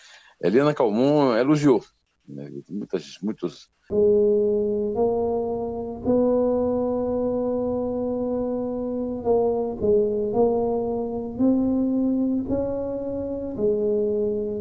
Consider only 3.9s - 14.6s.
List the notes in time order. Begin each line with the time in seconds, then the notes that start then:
3.90 G#3
4.95 A#3
6.05 B3
9.23 A#3
9.81 G#3
10.33 A#3
11.38 C4
12.48 C#4
13.57 G#3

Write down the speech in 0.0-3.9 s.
Helena Calmon elogiou. Né? Muitas, muitos